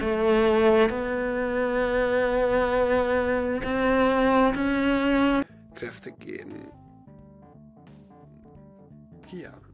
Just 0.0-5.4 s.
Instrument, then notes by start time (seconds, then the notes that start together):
cello
0.00 A3
0.89 B3
3.63 C4
4.54 C#4